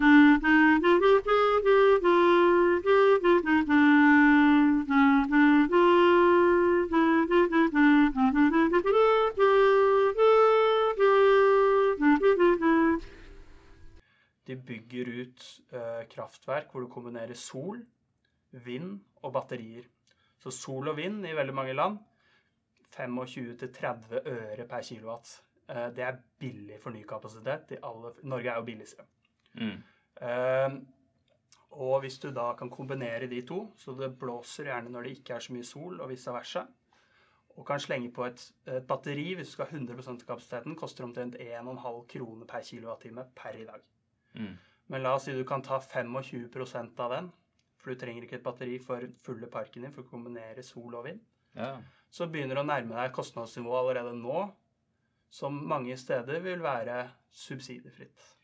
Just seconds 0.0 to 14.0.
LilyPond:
\new Staff \with { instrumentName = "clarinet" } { \time 4/4 \tempo 4 = 148 d'4 dis'4 f'8 g'8 gis'4 | g'4 f'2 g'4 | f'8 dis'8 d'2. | cis'4 d'4 f'2~ |
f'4 e'4 f'8 e'8 d'4 | c'8 d'8 e'8 f'16 g'16 a'4 g'4~ | g'4 a'2 g'4~ | g'4. d'8 g'8 f'8 e'4 | }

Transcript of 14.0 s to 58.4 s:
De bygger ut kraftverk hvor du kombinerer sol, vind og batterier. Så sol og vind i veldig mange land 25-30 øre per kilowatt. Eh, det er billig for ny kapasitet. Norge er jo billig strøm. Mm. Uh, og hvis du da kan kombinere de to, så det blåser gjerne når det ikke er så mye sol, og vice versa, og kan slenge på et, et batteri hvis du skal ha 100 av kapasiteten, koster omtrent 1,5 kroner per kilowattime per i dag. Mm. Men la oss si du kan ta 25% av den, for du trenger ikke et batteri for fulle parken din for å kombinere sol og vind. Ja. Så begynner du å nærme deg kostnadsnivået allerede nå som mange steder vil være subsidiefritt.